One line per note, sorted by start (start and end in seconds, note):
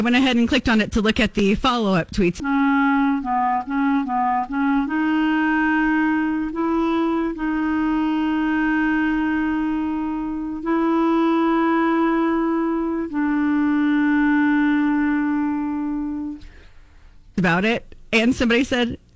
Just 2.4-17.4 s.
2.40 3.21 C#4
3.21 3.63 B3
3.66 4.04 C#4
4.04 4.45 B3
4.48 4.87 C#4
4.87 6.51 D#4
6.52 7.34 E4
7.35 10.62 D#4
10.62 13.09 E4
13.09 16.38 D4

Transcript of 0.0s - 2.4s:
went ahead and clicked on it to look at the follow up tweets